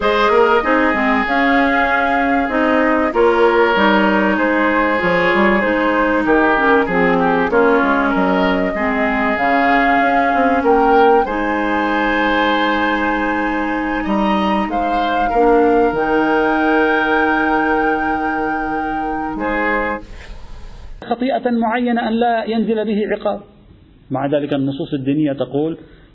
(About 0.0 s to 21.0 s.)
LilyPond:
<<
  \new Staff \with { instrumentName = "flute" } { \time 4/4 \tempo 4 = 96 dis''2 f''2 | dis''4 cis''2 c''4 | cis''4 c''4 ais'4 gis'4 | cis''4 dis''2 f''4~ |
f''4 g''4 gis''2~ | gis''2~ gis''8 ais''4 f''8~ | f''4. g''2~ g''8~ | g''2. c''4 | }
  \new Staff \with { instrumentName = "oboe" } { \time 4/4 c''8 ais'8 gis'2.~ | gis'4 ais'2 gis'4~ | gis'2 g'4 gis'8 g'8 | f'4 ais'4 gis'2~ |
gis'4 ais'4 c''2~ | c''2~ c''8 dis''4 c''8~ | c''8 ais'2.~ ais'8~ | ais'2. gis'4 | }
  \new Staff \with { instrumentName = "clarinet" } { \time 4/4 gis'4 dis'8 c'8 cis'2 | dis'4 f'4 dis'2 | f'4 dis'4. cis'8 c'4 | cis'2 c'4 cis'4~ |
cis'2 dis'2~ | dis'1~ | dis'8 d'4 dis'2~ dis'8~ | dis'1 | }
  \new Staff \with { instrumentName = "bassoon" } { \time 4/4 gis8 ais8 c'8 gis8 cis'2 | c'4 ais4 g4 gis4 | f8 g8 gis4 dis4 f4 | ais8 gis8 fis4 gis4 cis4 |
cis'8 c'8 ais4 gis2~ | gis2~ gis8 g4 gis8~ | gis8 ais4 dis2~ dis8~ | dis2. gis4 | }
>>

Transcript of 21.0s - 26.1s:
خطيئة معينة أن لا ينزل به عقاب. مع ذلك النصوص الدينية تقول